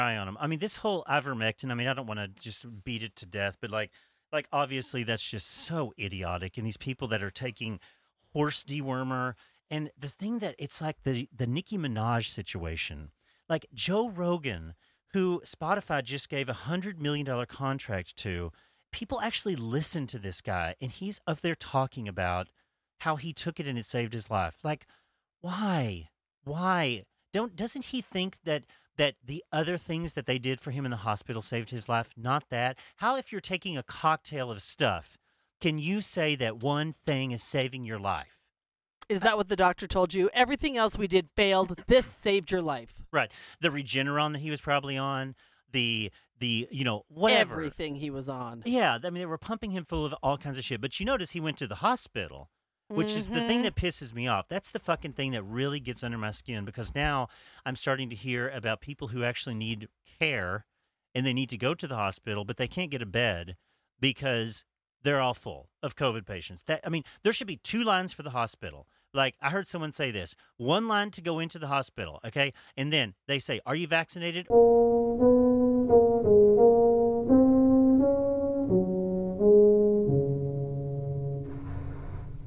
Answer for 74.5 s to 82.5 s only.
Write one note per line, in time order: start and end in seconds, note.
74.50 75.18 A#3
75.18 75.88 B3
75.89 76.23 A#3
76.24 76.57 G#3
76.57 77.27 A#3
77.28 77.98 C4
77.98 78.68 C#4
78.69 79.38 F#3
79.39 80.07 G#3
80.07 81.46 C#3